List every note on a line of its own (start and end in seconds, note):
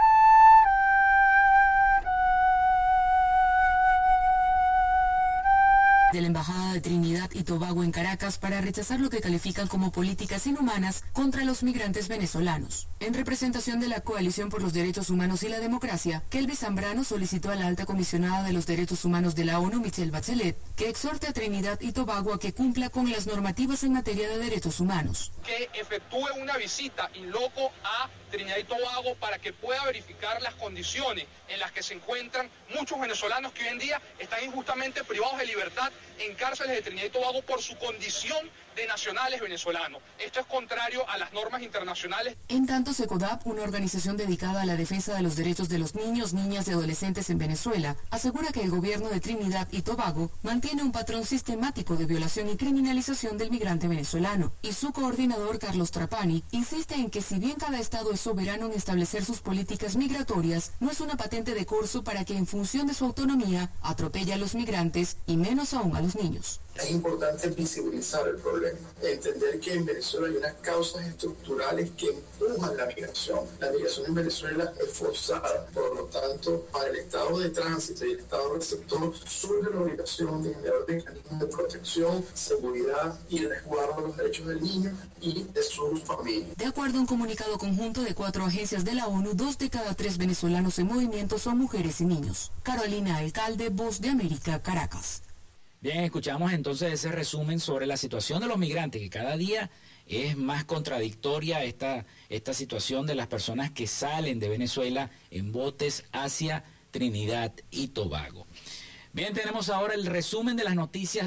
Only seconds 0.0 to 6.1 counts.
0.00 0.64 A5
0.64 2.01 G5
2.04 5.43 F#5
5.43 6.11 G5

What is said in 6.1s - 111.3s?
de la Embajada de Trinidad y Tobago en Caracas para rechazar lo que califican como políticas inhumanas contra los migrantes venezolanos. En representación de la Coalición por los Derechos Humanos y la Democracia, Kelvis Zambrano solicitó a la alta comisionada de los Derechos Humanos de la ONU, Michelle Bachelet, que exhorte a Trinidad y Tobago a que cumpla con las normativas en materia de derechos humanos. Que efectúe una visita in loco a Trinidad y Tobago para que pueda verificar las condiciones en las que se encuentran muchos venezolanos que hoy en día están injustamente privados de libertad en cárceles de Trinidad y Tobago por su condición de nacionales venezolanos. Esto es contrario a las normas internacionales. En tanto, SECODAP, una organización dedicada a la defensa de los derechos de los niños, niñas y adolescentes en Venezuela, asegura que el gobierno de Trinidad y Tobago mantiene un patrón sistemático de violación y criminalización del migrante venezolano. Y su coordinador, Carlos Trapani, insiste en que si bien cada estado es soberano en establecer sus políticas migratorias, no es una patente de curso para que en función de su autonomía atropelle a los migrantes y menos aún a los niños. Es importante visibilizar el problema, entender que en Venezuela hay unas causas estructurales que empujan la migración. La migración en Venezuela es forzada, por lo tanto, para el estado de tránsito y el estado receptor surge la obligación de generar mecanismos de protección, seguridad y resguardo de los derechos del niño y de sus familias. De acuerdo a un comunicado conjunto de cuatro agencias de la ONU, dos de cada tres venezolanos en movimiento son mujeres y niños. Carolina Alcalde, Voz de América, Caracas. Bien, escuchamos entonces ese resumen sobre la situación de los migrantes, que cada día es más contradictoria esta, esta situación de las personas que salen de Venezuela en botes hacia Trinidad y Tobago. Bien, tenemos ahora el resumen de las noticias